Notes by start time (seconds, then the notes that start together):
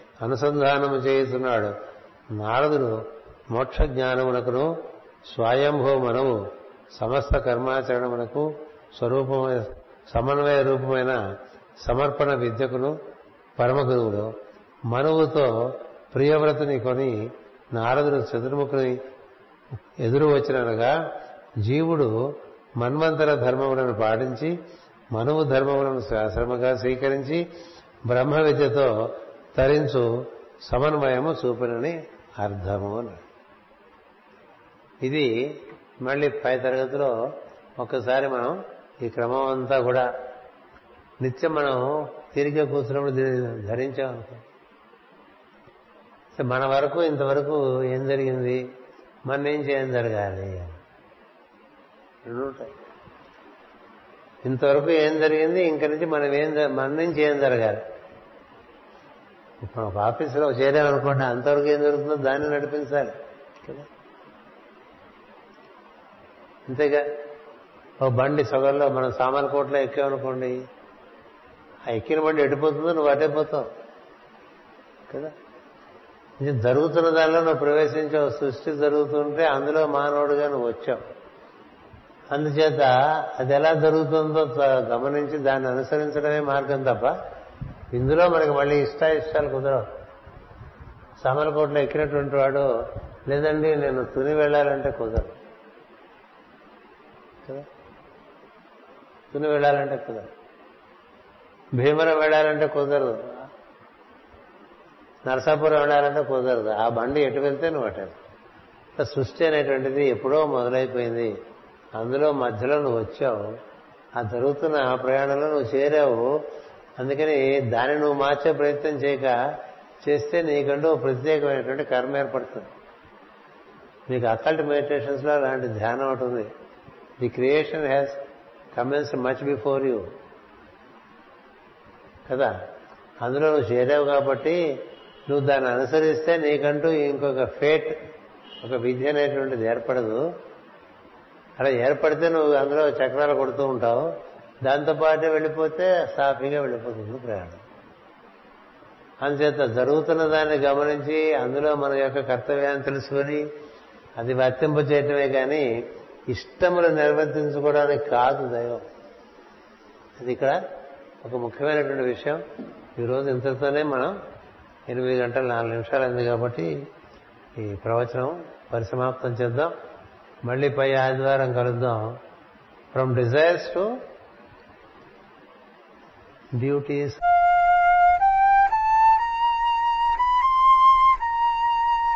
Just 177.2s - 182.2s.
177.20 F5
178.19 G5
178.70 A5
179.18 A#5
180.17 B5
180.41 C6
181.19 A#5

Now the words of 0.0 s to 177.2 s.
అనుసంధానము చేస్తున్నాడు నారదుడు మోక్ష జ్ఞానమునకును స్వయంభూ మనము సమస్త కర్మాచరణమునకు స్వరూపమైన సమన్వయ రూపమైన సమర్పణ విద్యకును పరమగురువుడు. మనువుతో ప్రియవ్రతుని కొని నారదుడు చతుర్ముఖుని ఎదురు వచ్చినగా జీవుడు మన్వంతర ధర్మములను పాటించి మనువు ధర్మములను శ్రమగా స్వీకరించి బ్రహ్మ విద్యతో తరించు సమన్వయము చూపినని అర్థము అన్నాడు. ఇది మళ్ళీ పై తరగతిలో ఒక్కసారి మనం ఈ క్రమం అంతా కూడా నిత్యం మనం తిరిగి కూర్చున్నప్పుడు దీన్ని ధరించామనుకో మన వరకు ఇంతవరకు ఏం జరిగింది? మన ఏం చేయడం జరగాలి? రెండు ఇంతవరకు ఏం జరిగింది? ఇంక నుంచి మనం ఏం మన నుంచి ఏం జరగాలి? ఇప్పుడు ఒక ఆఫీసులో చేరామనుకోండి అంతవరకు ఏం జరుగుతుందో దాన్ని నడిపించాలి కదా? అంతేగా? ఓ బండి సొగల్లో మనం సామర్లకోటలో ఎక్కామనుకోండి. ఆ ఎక్కిన బండి ఎడిపోతుందో నువ్వు అటైపోతావు కదా? ఇది జరుగుతున్న దానిలో నువ్వు ప్రవేశించావు సృష్టి జరుగుతుంటే అందులో మానవుడుగా నువ్వు వచ్చావు. అందుచేత అది ఎలా జరుగుతుందో గమనించి దాన్ని అనుసరించడమే మార్గం తప్ప ఇందులో మనకి మళ్ళీ ఇష్టాయిష్టాలు కుదరవు. సమరకోట్లో ఎక్కినటువంటి వాడు లేదండి నేను తుని వెళ్ళాలంటే కుదరదు. కదా? తుని వెళ్ళాలంటే కుదరదు భీమరం వెళ్ళాలంటే కుదరదు. నరసాపురం వెళ్ళాలంటే కుదరదు. ఆ బండి ఎటు వెళ్తే నువ్వు అటు సృష్టి అనేటువంటిది ఎప్పుడో మొదలైపోయింది. అందులో మధ్యలో నువ్వు వచ్చావు. ఆ జరుగుతున్న ఆ ప్రయాణంలో నువ్వు చేరావు. అందుకని దాన్ని నువ్వు మార్చే ప్రయత్నం చేయక చేస్తే నీకంటూ ప్రత్యేకమైనటువంటి కర్మ ఏర్పడుతుంది. నీకు అకల్ట్ మెడిటేషన్స్లో అలాంటి ధ్యానం ఉంటుంది the creation has commence much before you కదా? అందులో నువ్వు చేరావు కాబట్టి నువ్వు దాన్ని అనుసరిస్తే నీకంటూ ఇంకొక ఫేట్ ఒక విద్య అనేటువంటిది ఏర్పడదు. అలా ఏర్పడితే నువ్వు అందులో చక్రాలు కొడుతూ ఉంటావు. దాంతోపాటే వెళ్ళిపోతే సాఫీగా వెళ్ళిపోతుంది ప్రయాణం. అందుచేత జరుగుతున్న దాన్ని గమనించి అందులో మన యొక్క కర్తవ్యాన్ని తెలుసుకొని అది వర్తింప చేయటమే కానీ ఇష్టములు నిర్వర్తించుకోవడానికి కాదు దైవం. అది ఇక్కడ ఒక ముఖ్యమైనటువంటి విషయం. ఈరోజు ఇంతతోనే మనం ఎనిమిది గంటల నాలుగు నిమిషాలు అయింది కాబట్టి ఈ ప్రవచనం పరిసమాప్తం చేద్దాం. మళ్ళీ పై ఆదివారం కలుద్దాం. ఫ్రమ్ డిజైర్స్ టు డ్యూటీస్